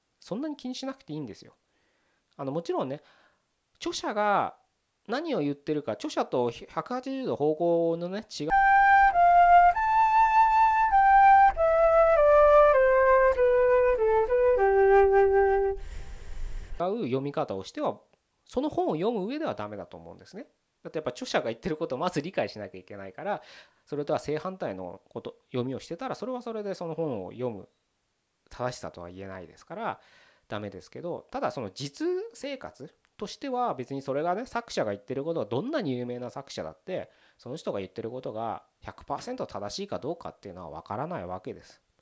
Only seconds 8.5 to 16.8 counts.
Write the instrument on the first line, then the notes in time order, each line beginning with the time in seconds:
flute
8.50 G5
9.11 F5
9.74 A5
10.90 G5
11.56 E5
12.16 D5
12.73 C5
13.36 B4
13.97 A4
14.27 B4
14.57 G4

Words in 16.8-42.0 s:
読み方をしてはその本を読む上ではダメだと思うんですねだってやっぱ著者が言ってることをまず理解しなきゃいけないからそれとは正反対のこと読みをしてたらそれはそれでその本を読む正しさとは言えないですから ダメですけどただその実生活としては別にそれがね作者が言ってることがどんなに有名な作者だってその人が言ってることが100%正しいかどうかっていうのは分からないわけです。